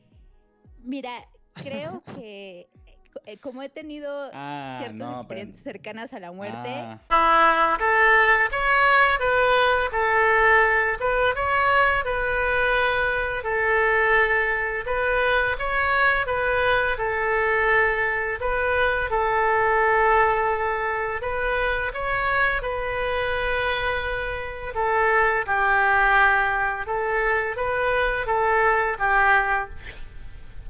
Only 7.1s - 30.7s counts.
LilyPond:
\new Staff \with { instrumentName = "oboe" } { \time 4/4 \tempo 4 = 85 e'4 a'4 cis''4 b'4 | a'4. b'8 cis''4 b'4~ | b'4 a'2 b'4 | cis''4 b'4 a'2 |
b'4 a'2. | b'4 cis''4 b'2~ | b'4 a'4 g'2 | a'4 b'4 a'4 g'4 | }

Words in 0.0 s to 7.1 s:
Mira, creo que eh, como he tenido Ah, ciertas no, experiencias pero- cercanas a la muerte, Ah.